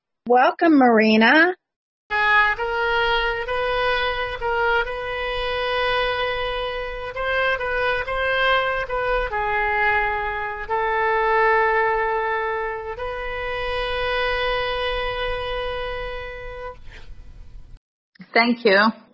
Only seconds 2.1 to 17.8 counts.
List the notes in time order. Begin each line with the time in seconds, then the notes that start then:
2.10 G#4
2.57 A#4
3.47 B4
4.40 A#4
4.85 B4
7.14 C5
7.59 B4
8.06 C5
8.88 B4
9.30 G#4
10.68 A4
12.97 B4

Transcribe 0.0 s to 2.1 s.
Welcome, Marina.